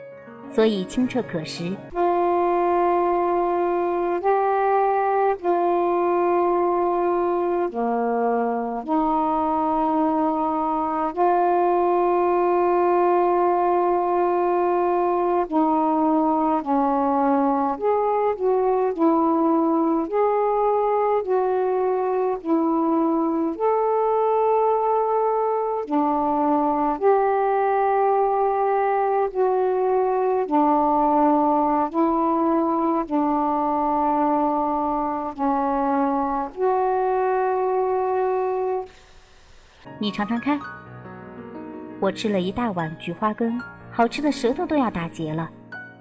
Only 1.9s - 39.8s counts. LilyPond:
\new Staff \with { instrumentName = "saxophone" } { \time 4/4 \tempo 4 = 52 f'2 g'4 f'4~ | f'4 ais4 dis'2 | f'2.~ f'8. dis'16~ | dis'8. cis'4 gis'8 fis'8 e'4 gis'16~ |
gis'8. fis'4 e'4 a'4~ a'16~ | a'8. d'4 g'2 fis'16~ | fis'8. d'4~ d'16 e'4 d'4~ | d'4 cis'4 fis'2 | }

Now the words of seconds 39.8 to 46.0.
你尝尝看。我吃了一大碗菊花羹，好吃的舌头都要打结了。